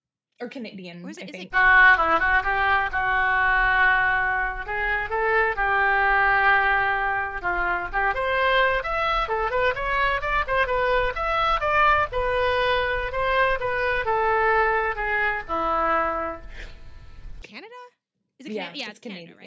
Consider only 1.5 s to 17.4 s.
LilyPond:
\new Staff \with { instrumentName = "oboe" } { \time 4/4 \tempo 4 = 129 fis'4 e'8 fis'8 g'4 fis'4~ | fis'2~ fis'8. gis'4 a'16~ | a'8. g'2.~ g'16~ | g'8. f'4 g'8 c''4. e''16~ |
e''8. a'8 b'8 cis''4 d''8 c''8 b'16~ | b'8. e''4 d''4 b'4~ b'16~ | b'4 c''4 b'4 a'4~ | a'4 gis'4 e'2 | }